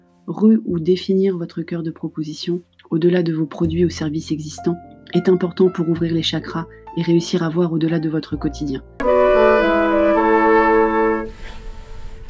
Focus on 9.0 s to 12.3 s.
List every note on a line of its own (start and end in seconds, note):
9.00 9.28 B3
9.00 9.57 F#4
9.00 9.61 D5
9.07 10.14 B4
9.34 9.61 A3
9.57 10.14 G#3
9.57 11.25 E4
9.57 9.89 E5
9.90 10.17 D5
10.14 11.26 A3
10.14 11.26 A4
10.14 11.29 C#5